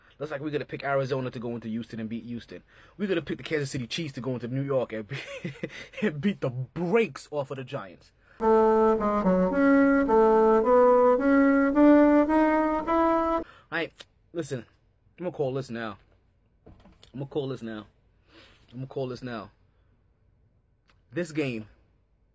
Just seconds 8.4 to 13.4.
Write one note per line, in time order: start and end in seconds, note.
8.40 8.96 A3
8.99 9.23 G#3
9.23 9.50 F#3
9.50 10.06 C#4
10.07 10.62 A3
10.62 11.17 B3
11.17 11.73 C#4
11.73 12.27 D4
12.27 12.82 D#4
12.86 13.42 E4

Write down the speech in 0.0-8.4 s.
Looks like we're gonna pick Arizona to go into Houston and beat Houston. We're gonna pick the Kansas City Chiefs to go into New York and, be, and beat the brakes off of the Giants.